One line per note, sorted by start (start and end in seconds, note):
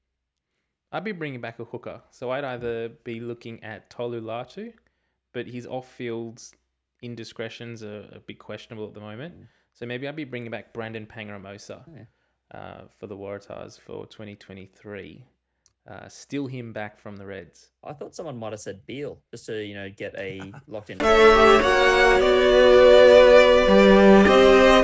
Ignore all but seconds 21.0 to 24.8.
21.00 21.59 A3
21.00 21.34 A4
21.00 22.51 C#5
21.00 21.61 E5
21.34 21.61 G4
21.61 22.20 A#3
21.61 23.67 F#4
21.61 22.20 F#5
22.20 23.66 B3
22.20 24.26 D5
22.51 24.27 B4
23.66 24.25 G3
23.66 24.83 G4
24.26 24.83 C4
24.26 24.83 C5
24.26 24.83 D#5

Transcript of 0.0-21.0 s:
I'd be bringing back a hooker. So I'd either be looking at Tolu Latu, but his off-field indiscretions are a bit questionable at the moment. So maybe I'd be bringing back Brandon Paenga-Amosa uh, for the Waratahs for 2023. Uh, steal him back from the Reds. I thought someone might have said Beale just to you know get a locked in